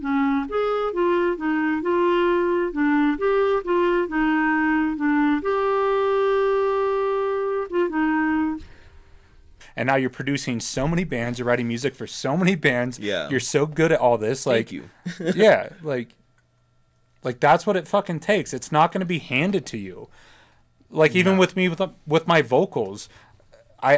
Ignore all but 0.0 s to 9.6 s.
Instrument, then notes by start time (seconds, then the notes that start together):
clarinet
0.00 C#4
0.48 G#4
0.93 F4
1.36 D#4
1.81 F4
2.72 D4
3.17 G4
3.64 F4
4.07 D#4
4.96 D4
5.42 G4
7.69 F4
7.89 D#4